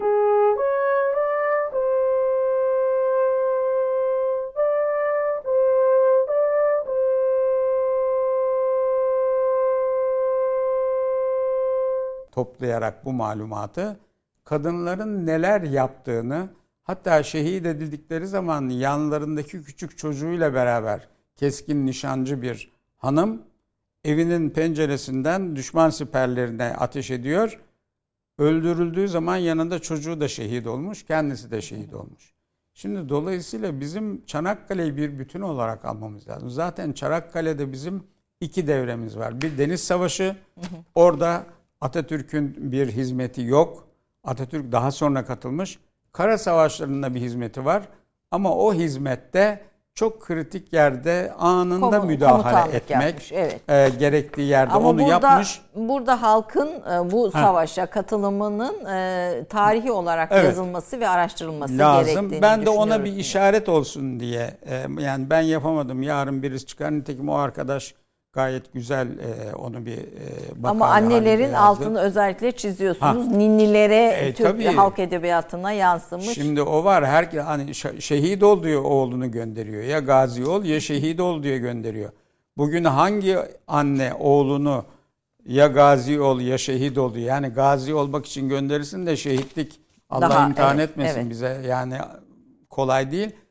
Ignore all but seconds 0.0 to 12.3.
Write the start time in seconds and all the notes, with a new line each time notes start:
0.00 G#4
0.56 C#5
1.13 D5
1.72 C5
4.55 D5
5.44 C5
6.27 D5
6.86 C5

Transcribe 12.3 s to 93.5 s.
toplayarak bu malumatı, kadınların neler yaptığını, hatta şehit edildikleri zaman yanlarındaki küçük çocuğuyla beraber keskin nişancı bir hanım, evinin penceresinden düşman siperlerine ateş ediyor. Öldürüldüğü zaman yanında çocuğu da şehit olmuş, kendisi de şehit olmuş. Şimdi dolayısıyla bizim Çanakkale'yi bir bütün olarak almamız lazım. Zaten Çanakkale'de bizim iki devremiz var. Bir deniz savaşı, orada Atatürk'ün bir hizmeti yok. Atatürk daha sonra katılmış. Kara savaşlarında bir hizmeti var. Ama o hizmette çok kritik yerde anında Komu- müdahale etmek yapmış, evet. e, gerektiği yerde Ama onu burada yapmış. burada halkın e, bu savaşa katılımının e, tarihi olarak Evet. yazılması ve araştırılması lazım. gerektiğini Ben de ona bir işaret olsun diye e, yani ben yapamadım. Yarın birisi çıkar. Nitekim o arkadaş gayet güzel e, onu bir e, Ama makale halinde annelerin altını özellikle çiziyorsunuz. Ninnilere E, Türk tabii. halk edebiyatına yansımış. Şimdi o var. Her hani şehit ol diyor oğlunu gönderiyor. Ya gazi ol ya şehit ol diye gönderiyor. Bugün hangi anne oğlunu ya gazi ol ya şehit ol yani gazi olmak için gönderirsin de şehitlik Allah Daha, imtihan evet, etmesin evet. bize yani kolay değil.